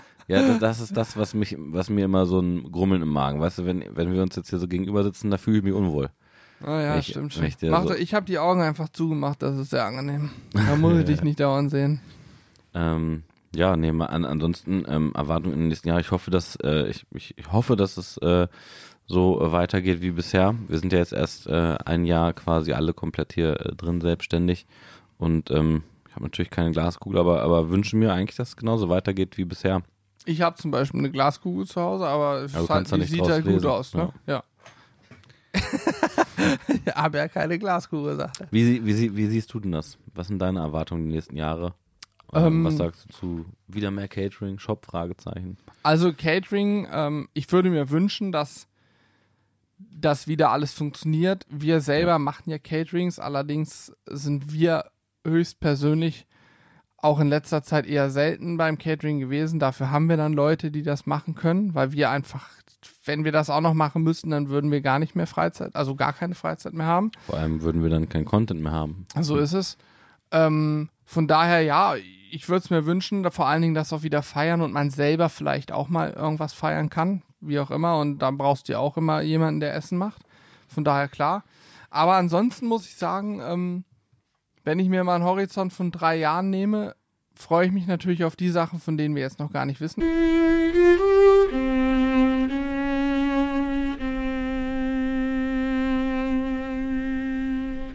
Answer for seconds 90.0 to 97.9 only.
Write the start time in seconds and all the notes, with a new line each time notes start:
90.00 E4
90.73 F4
90.97 G4
91.51 C4
92.49 C#4
93.98 C4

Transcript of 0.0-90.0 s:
ja, das, das ist das, was mich, was mir immer so ein Grummeln im Magen, weißt du, wenn, wenn wir uns jetzt hier so gegenüber sitzen, da fühle ich mich unwohl. Ah ja, ich- stimmt, stimmt. ich Mach so- ich habe die Augen einfach zugemacht, das ist sehr angenehm. Da muss ich dich nicht dauernd sehen. Ähm, ja, nee, mal an, ansonsten ähm, Erwartungen den nächsten Jahren. Ich hoffe, dass äh, ich, ich, ich hoffe, dass es äh, so weitergeht wie bisher. Wir sind ja jetzt erst äh, ein Jahr quasi alle komplett hier äh, drin selbstständig und ähm, ich habe natürlich keine Glaskugel, aber aber wünsche mir eigentlich, dass es genauso weitergeht wie bisher. Ich habe zum Beispiel eine Glaskugel zu Hause, aber es Ja, halt, sieht halt gut lesen. aus, ne? Ja. ich habe ja keine Glaskugel, sagt er. Wie, wie, wie siehst du denn das? Was sind deine Erwartungen die nächsten Jahre? Ähm, Ähm, was sagst du zu wieder mehr Catering, Shop, Fragezeichen? Also Catering, ähm, ich würde mir wünschen, dass das wieder alles funktioniert. Wir selber machen ja Caterings, allerdings sind wir höchstpersönlich auch in letzter Zeit eher selten beim Catering gewesen. Dafür haben wir dann Leute, die das machen können, weil wir einfach, wenn wir das auch noch machen müssten, dann würden wir gar nicht mehr Freizeit, also gar keine Freizeit mehr haben. Vor allem würden wir dann kein Content mehr haben. So ist es. Ähm, von daher, ja, ich würde es mir wünschen, da vor allen Dingen das auch wieder feiern und man selber vielleicht auch mal irgendwas feiern kann, wie auch immer. Und da brauchst du ja auch immer jemanden, der Essen macht. Von daher klar. Aber ansonsten muss ich sagen, ähm, wenn ich mir mal einen Horizont von drei Jahren nehme, freue ich mich natürlich auf die Sachen, von denen wir jetzt noch gar nicht wissen,